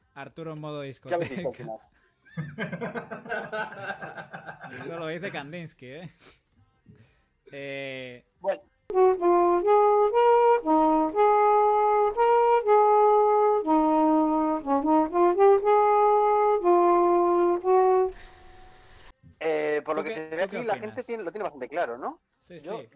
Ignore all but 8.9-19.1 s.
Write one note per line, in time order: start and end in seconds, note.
8.90 9.15 F#4
9.16 9.62 F4
9.62 10.10 G#4
10.10 10.60 A#4
10.62 11.12 D#4
11.12 12.12 G#4
12.15 12.63 A#4
12.63 13.62 G#4
13.62 14.61 D#4
14.61 14.83 C#4
14.83 15.07 D#4
15.09 15.34 F4
15.34 15.59 G4
15.61 16.59 G#4
16.59 17.58 F4
17.61 18.11 F#4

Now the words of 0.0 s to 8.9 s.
Arturo en modo discoteca. Eso lo dice Kandinsky, ¿eh? Eh, Bueno,